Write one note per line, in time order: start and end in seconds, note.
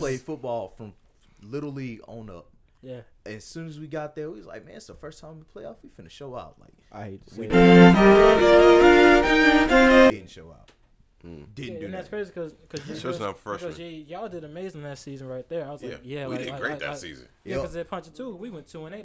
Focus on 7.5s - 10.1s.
7.50 7.93 F3
7.50 7.94 C4
7.50 7.93 A4
7.50 7.94 F5
7.93 8.15 G3
7.93 8.36 G4
7.93 9.68 A#4
7.93 8.37 D#5
8.15 8.37 A3
8.36 8.80 A#3
8.36 9.23 F4
8.36 8.60 D5
8.60 8.81 D#5
8.80 9.24 D4
8.80 9.22 F5
9.22 9.43 D#4
9.22 9.68 D#4
9.22 9.66 G5
9.43 9.65 D4
9.68 10.10 C4
9.68 10.10 F4
9.68 10.10 C5
9.68 9.89 F5
9.89 10.10 D#5